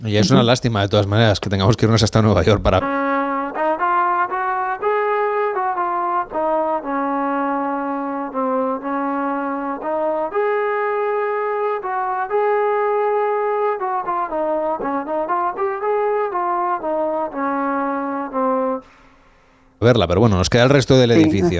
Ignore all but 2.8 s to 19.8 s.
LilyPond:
\new Staff \with { instrumentName = "trombone" } { \time 4/4 \tempo 4 = 120 cis'4. dis'8 f'4 fis'4 | gis'4. fis'8 f'4 dis'4 | cis'2. c'4 | cis'2 dis'4 gis'4~ |
gis'2 fis'4 gis'4~ | gis'2 fis'8 f'8 dis'4 | cis'8 dis'8 f'8 g'8 gis'4 f'4 | dis'4 cis'2 c'4 | }